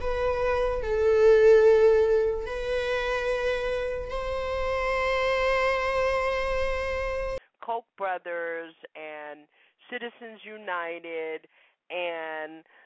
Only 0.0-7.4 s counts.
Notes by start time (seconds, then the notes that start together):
0.00 B4
0.82 A4
2.45 B4
4.09 C5